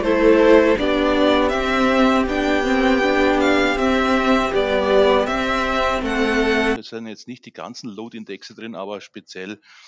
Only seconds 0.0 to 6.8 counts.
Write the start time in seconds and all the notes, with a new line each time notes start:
0.00 A3 E4 A4 C5
0.77 B3 D4 G4 D5
1.49 C4 E5
2.26 B3 D4 G5
2.63 C4
3.02 D4
3.40 F5
3.75 C4 E5
4.52 G3 B3 D5
5.26 C4 E5
6.02 A3 A4 F#5